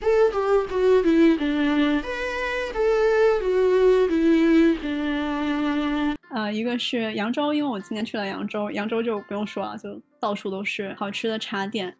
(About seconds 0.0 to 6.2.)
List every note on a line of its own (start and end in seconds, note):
0.02 0.32 A4
0.32 0.66 G4
0.69 1.03 F#4
1.03 1.37 E4
1.38 2.03 D4
2.03 2.71 B4
2.73 3.40 A4
3.40 4.08 F#4
4.08 4.77 E4
4.82 6.16 D4